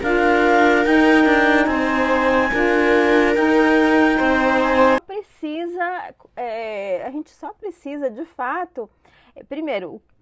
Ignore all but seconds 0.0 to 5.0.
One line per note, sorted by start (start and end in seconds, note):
0.00 0.85 D4
0.00 0.84 F4
0.00 1.67 A#4
0.00 0.85 F5
0.84 2.50 D#4
0.84 1.25 D#4
0.84 1.65 G5
1.25 1.66 D4
1.65 2.50 C4
1.65 2.51 C5
1.65 3.32 G#5
2.51 3.36 D4
2.51 3.34 F4
2.51 4.17 A#4
3.34 4.98 D#4
3.34 4.19 D#4
3.34 4.60 G5
4.17 4.98 C4
4.17 4.98 C5
4.62 4.98 G#5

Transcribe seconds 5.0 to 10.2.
precisa, é, a gente só precisa, de fato, é, primeiro,